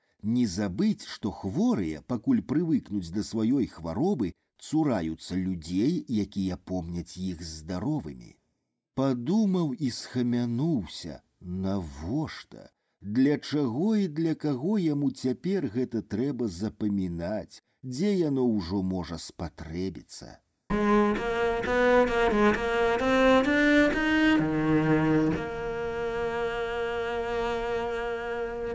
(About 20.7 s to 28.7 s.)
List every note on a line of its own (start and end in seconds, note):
20.70 21.16 G#3
21.17 21.63 A#3
21.66 22.08 B3
22.08 22.31 A#3
22.31 22.54 G#3
22.55 22.99 A#3
22.99 23.44 C4
23.44 23.91 D4
23.93 24.39 D#4
24.39 25.31 D#3
25.36 28.75 A#3